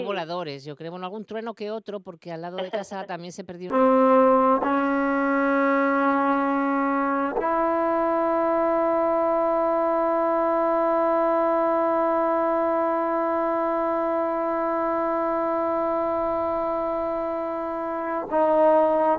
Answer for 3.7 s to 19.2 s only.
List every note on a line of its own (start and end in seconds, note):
3.70 4.61 C4
4.63 7.35 C#4
7.36 18.27 E4
18.30 19.19 D#4